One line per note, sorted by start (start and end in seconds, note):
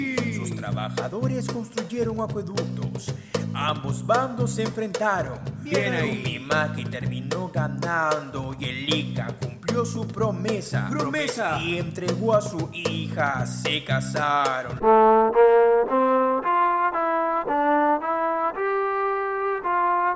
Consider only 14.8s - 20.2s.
14.81 15.32 A3
15.32 15.86 A#3
15.89 16.42 C4
16.43 16.92 F4
16.92 17.46 E4
17.48 18.00 D4
18.00 18.54 E4
18.55 19.62 G4
19.63 20.16 F4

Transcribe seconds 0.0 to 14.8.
Sus trabajadores construyeron acueductos. Ambos bandos se enfrentaron. Bien. Rumimaki terminó ganando y el Ica cumplió su promesa. ¡Promesa! Y entregó a su hija. Se casaron.